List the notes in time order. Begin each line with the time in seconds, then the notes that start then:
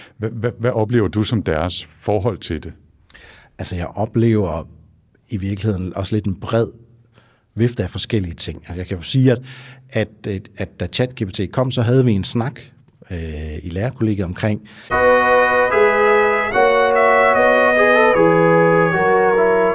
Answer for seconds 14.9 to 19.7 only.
14.90 B3 F#4 B4 D#5
15.70 G#3 G#4 E5
16.51 A#3 F#4 C#5 F#5
16.94 E5
17.34 B3 D#5
17.76 G#4 B4
17.93 A4
18.14 E3 G#4 C#5
18.93 F#3 F#4 A#4
19.36 E4